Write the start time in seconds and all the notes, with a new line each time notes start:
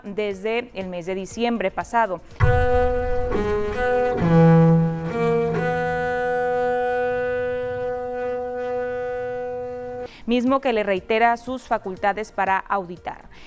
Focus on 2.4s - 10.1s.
2.41 B3
3.34 G#3
3.74 B3
4.20 E3
5.10 A#3
5.57 B3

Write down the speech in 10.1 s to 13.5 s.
mismo que le reitera sus facultades para auditar.